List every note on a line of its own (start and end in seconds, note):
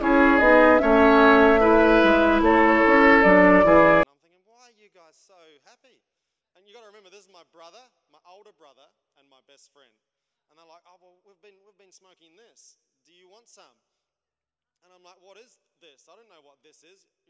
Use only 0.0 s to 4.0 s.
0.00 0.39 C#4
0.00 0.40 E4
0.00 0.81 G#4
0.00 0.38 C#5
0.38 0.80 B3
0.38 0.78 D#4
0.38 0.78 D#5
0.78 2.03 A3
0.78 1.59 C#4
0.78 1.60 C#5
0.78 2.40 E5
1.60 3.22 E4
1.60 2.41 B4
2.03 2.41 G#3
2.41 2.81 A3
2.41 3.65 A4
2.41 3.23 C#5
2.86 3.24 C#4
3.23 3.63 F#3
3.23 3.64 D4
3.23 4.03 D5
3.63 4.03 E3
3.63 4.03 E4
3.63 4.03 G#4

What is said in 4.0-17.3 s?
And I'm thinking, Why are you guys so happy? And you've got to remember, this is my brother, my older brother, and my best friend. And they're like, Oh, well, we've been, we've been smoking this. Do you want some? And I'm like, What is this? I don't know what this is.